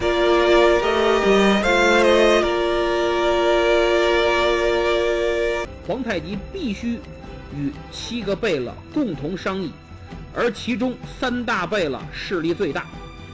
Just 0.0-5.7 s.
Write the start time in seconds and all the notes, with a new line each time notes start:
0.00 A#3 F4 A#4 D5
0.80 A3 G4 D#5
1.24 G3
1.62 A3 F4 C5 F5
2.02 D#5
2.42 A#3 A#4 D5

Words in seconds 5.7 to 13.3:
皇太极必须与七个贝勒共同商议，而其中三大贝勒势力最大。